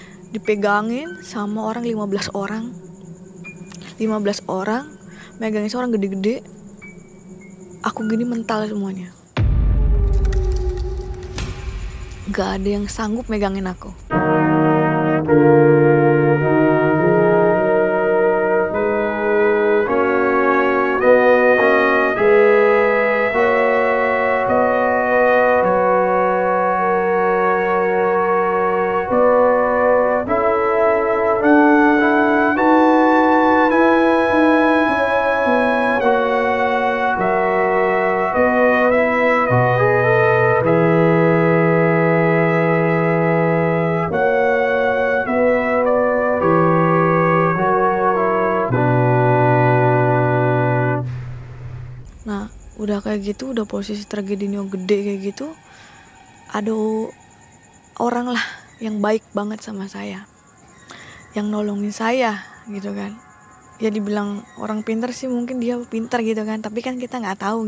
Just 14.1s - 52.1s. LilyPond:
<<
  \new Staff \with { instrumentName = "trumpet" } { \time 4/4 \tempo 4 = 52 dis'4 ais'2. | b'4 cis''4 dis''4 e''4~ | e''4 dis''4 cis''2~ | cis''4 d''4 e''4 fis''4 |
a''4 gis''2 fis''4 | e''4 dis''8 e''8 dis''4 e''4~ | e''2 fis''4 e''8 d''8 | cis''2 b'2 | }
  \new Staff \with { instrumentName = "horn" } { \time 4/4 ais4 f'4 fis'8 gis'8 ais'4 | gis'4 fis'2 b'4 | cis''4. b'4. ais'4~ | ais'4 b'4 a'2 |
b'2 cis''2 | ais'4 b'2.~ | b'2 cis''4 b'4~ | b'4 ais'4 fis'2 | }
  \new Staff \with { instrumentName = "trombone" } { \time 4/4 fis4 ais4 dis'2~ | dis'4 cis'4 b8 cis'8 gis'4 | fis'1~ | fis'2 e'4 d'8 e'8 |
fis'4 e'2 fis'4~ | fis'4. e'8 fis'16 gis'16 a'8 gis'4~ | gis'2 fis'2 | g'4 fis'8 e'8 d'2 | }
  \new Staff \with { instrumentName = "tuba" } { \time 4/4 dis4 d4 dis8 f8 fis4 | gis4 ais4 b8 ais8 gis4 | ais4 b4 fis2~ | fis4 b4 cis'4 d'4 |
dis'4 e'8 dis'8 cis'8 b8 ais4 | fis4 b4 b,4 e4~ | e2 ais4 b4 | e4 fis4 b,2 | }
>>